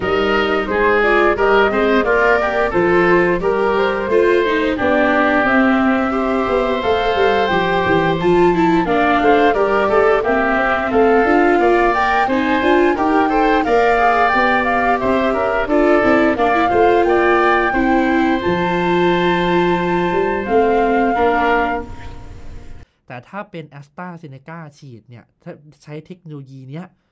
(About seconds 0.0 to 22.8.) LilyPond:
<<
  \new Staff \with { instrumentName = "flute" } { \time 4/4 \tempo 4 = 88 dis''4 c''8 d''8 dis''4 d''4 | c''4 ais'8 c''4. d''4 | e''2 f''4 g''4 | a''4 f''4 d''4 e''4 |
f''4. g''8 gis''4 g''4 | f''4 g''8 f''8 e''4 d''4 | f''4 g''2 a''4~ | a''2 f''2 | }
  \new Staff \with { instrumentName = "oboe" } { \time 4/4 ais'4 gis'4 ais'8 c''8 f'8 g'8 | a'4 ais'4 c''4 g'4~ | g'4 c''2.~ | c''4 d''8 c''8 ais'8 a'8 g'4 |
a'4 d''4 c''4 ais'8 c''8 | d''2 c''8 ais'8 a'4 | d''8 c''8 d''4 c''2~ | c''2. ais'4 | }
  \new Staff \with { instrumentName = "viola" } { \time 4/4 dis'4. f'8 g'8 c'8 ais'4 | f'4 g'4 f'8 dis'8 d'4 | c'4 g'4 a'4 g'4 | f'8 e'8 d'4 g'4 c'4~ |
c'8 f'4 ais'8 dis'8 f'8 g'8 a'8 | ais'8 gis'8 g'2 f'8 e'8 | d'16 e'16 f'4. e'4 f'4~ | f'2 c'4 d'4 | }
  \new Staff \with { instrumentName = "tuba" } { \time 4/4 g4 gis4 g8 gis8 ais4 | f4 g4 a4 b4 | c'4. b8 a8 g8 f8 e8 | f4 ais8 a8 g8 a8 ais8 c'8 |
a8 d'8 ais4 c'8 d'8 dis'4 | ais4 b4 c'8 cis'8 d'8 c'8 | ais8 a8 ais4 c'4 f4~ | f4. g8 a4 ais4 | }
>>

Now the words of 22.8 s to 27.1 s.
แต่ถ้าเป็นแอสตราเซเนกาฉีดเนี่ยถ้าใช้เทคโนโลยีเนี้ย